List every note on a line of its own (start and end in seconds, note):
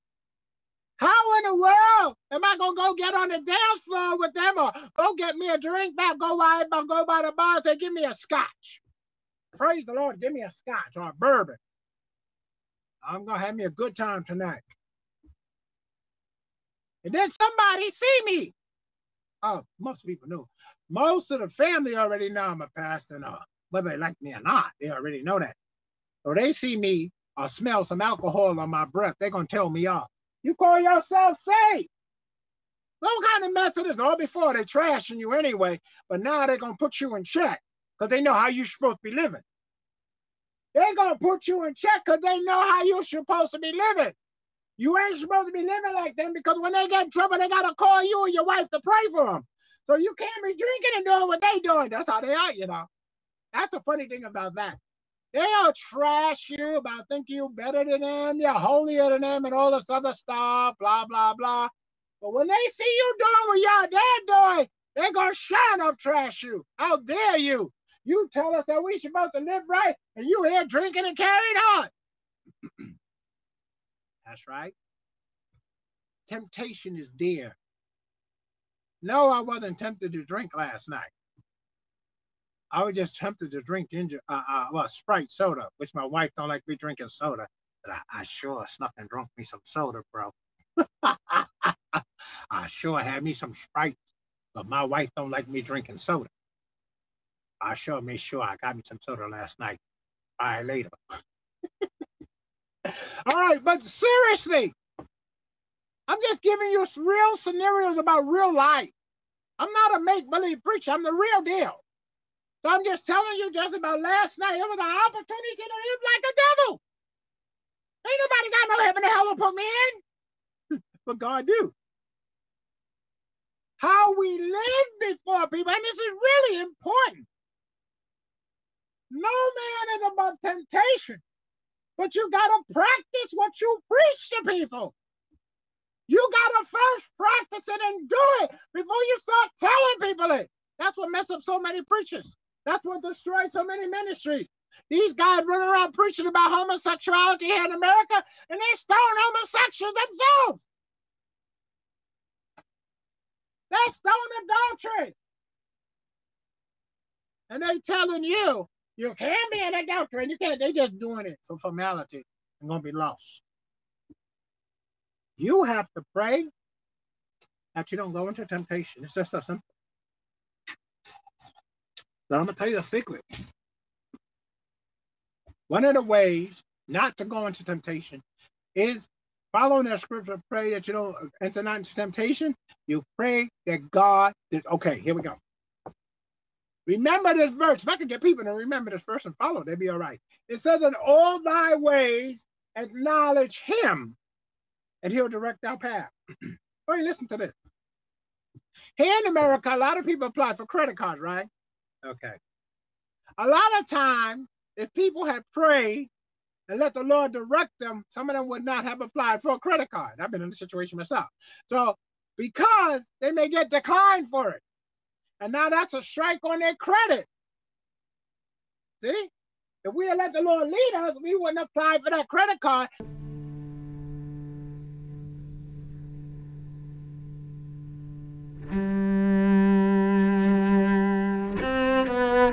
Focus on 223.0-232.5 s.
223.00 228.71 D3
228.71 231.56 G3
231.61 232.06 C4
232.06 232.52 B3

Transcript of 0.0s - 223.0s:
How in the world am I gonna go get on the dance floor with them or go get me a drink back, go by go by the bar say, give me a scotch. Praise the Lord, give me a scotch or a bourbon. I'm gonna have me a good time tonight. And then somebody see me. Oh, most people know. Most of the family already know I'm a pastor, and uh, whether they like me or not, they already know that. So they see me or smell some alcohol on my breath, they're gonna tell me off. You call yourself saved. What kind of mess it is? All before they trashing you anyway, but now they're gonna put you in check because they know how you're supposed to be living. They're gonna put you in check because they know how you're supposed to be living. You ain't supposed to be living like them because when they get in trouble, they gotta call you and your wife to pray for them. So you can't be drinking and doing what they doing. That's how they are, you know. That's the funny thing about that. They'll trash you about thinking you're better than them, you're holier than them, and all this other stuff, blah, blah, blah. But when they see you doing what y'all dad doing, they're gonna shine up trash you. How dare you? You tell us that we supposed to live right, and you here drinking and carrying on. That's right. Temptation is dear. No, I wasn't tempted to drink last night. I was just tempted to drink ginger, uh, uh, well, Sprite soda, which my wife don't like me drinking soda. But I, I sure snuck and drunk me some soda, bro. I sure had me some Sprite, but my wife don't like me drinking soda. I sure made sure I got me some soda last night. All right, later. All right, but seriously, I'm just giving you real scenarios about real life. I'm not a make believe preacher. I'm the real deal. So I'm just telling you just about last night. It was an opportunity to live like a devil. Ain't nobody got no heaven hell to put me in. but God do. How we live before people, and this is really important. No man is above temptation, but you got to practice what you preach to people. You got to first practice it and do it before you start telling people it. That's what mess up so many preachers. That's what destroyed so many ministries. These guys run around preaching about homosexuality here in America, and they're stoning homosexuals themselves. They're stoning adultery. And they telling you you can be an adultery, and you can't. They just doing it for formality and gonna be lost. You have to pray that you don't go into temptation. It's just that simple. Now I'm gonna tell you a secret. One of the ways not to go into temptation is following that scripture. Pray that you don't enter not into temptation. You pray that God. Did, okay, here we go. Remember this verse. If I can get people to remember this verse and follow, they'd be all right. It says, "In all thy ways acknowledge Him, and He'll direct our path." Wait, listen to this. Here in America, a lot of people apply for credit cards, right? Okay. A lot of time, if people had prayed and let the Lord direct them, some of them would not have applied for a credit card. I've been in a situation myself. So because they may get declined for it. And now that's a strike on their credit. See? If we had let the Lord lead us, we wouldn't apply for that credit card